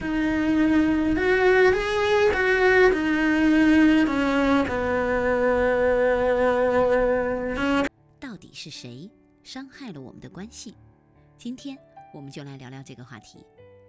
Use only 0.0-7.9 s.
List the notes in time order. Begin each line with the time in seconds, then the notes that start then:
0.00 D#4
1.16 F#4
1.73 G#4
2.33 F#4
2.92 D#4
4.06 C#4
4.68 B3
7.56 C#4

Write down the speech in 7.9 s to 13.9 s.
到底是谁伤害了我们的关系？今天我们就来聊聊这个话题。